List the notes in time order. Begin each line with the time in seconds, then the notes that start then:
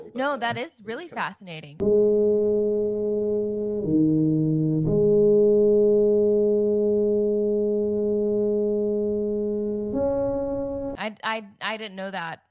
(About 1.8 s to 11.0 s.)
1.80 G#3
3.83 D#3
4.86 G#3
9.93 C#4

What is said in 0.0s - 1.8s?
but, No, that is really kind of- fascinating.